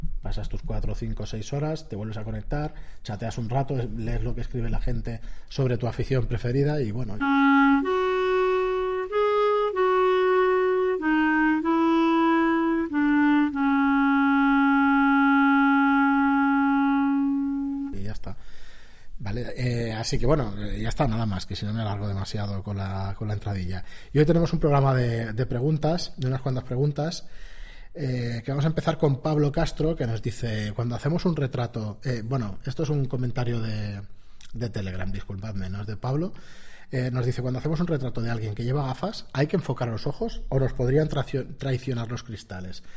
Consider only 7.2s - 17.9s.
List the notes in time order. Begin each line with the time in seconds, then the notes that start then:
7.20 C#4
7.81 F#4
9.09 G#4
9.72 F#4
10.98 D#4
11.61 E4
12.89 D4
13.51 C#4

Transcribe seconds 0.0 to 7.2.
Pasas tus 4, 5, 6 horas, te vuelves a conectar, chateas un rato, lees lo que escribe la gente sobre tu afición preferida y bueno,